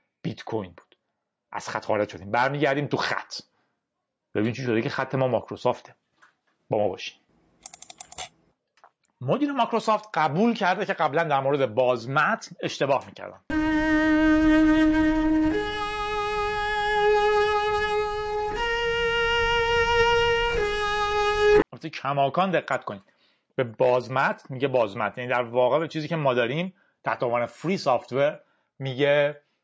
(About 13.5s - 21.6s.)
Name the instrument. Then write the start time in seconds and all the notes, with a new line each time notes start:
cello
13.50 D#4
15.51 G#4
18.56 A#4
20.57 G#4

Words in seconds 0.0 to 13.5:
بیت کوین بود. از خط خارج شدیم. برمیگردیم تو خط. ببین چی شده که خط ما ماکروسافته با ما باشین. مدیر ماکروسافت قبول کرده که قبلا در مورد بازمتن اشتباه می‌کردن.